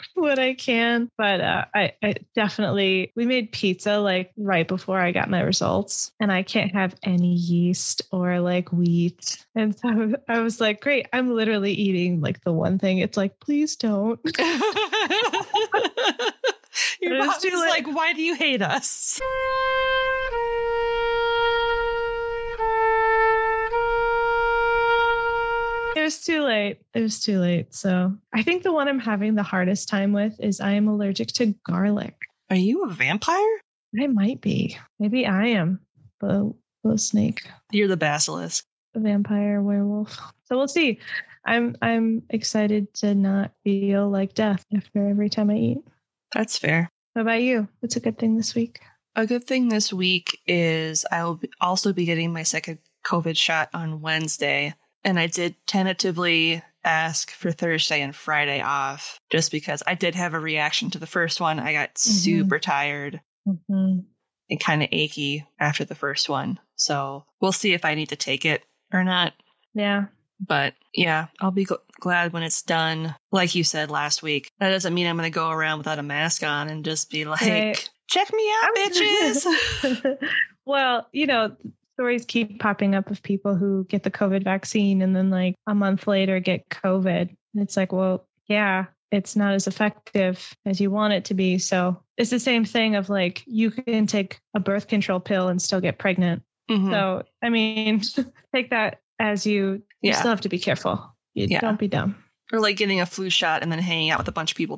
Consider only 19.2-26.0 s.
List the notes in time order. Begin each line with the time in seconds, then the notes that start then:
19.20 C5
20.31 A#4
22.58 A4
23.71 A#4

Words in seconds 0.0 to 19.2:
what I can, but uh, I, I, definitely, we made pizza like right before I got my results, and I can't have any yeast or like wheat. And so I was like, great, I'm literally eating like the one thing. It's like, please don't. Your body's like, why do you hate us?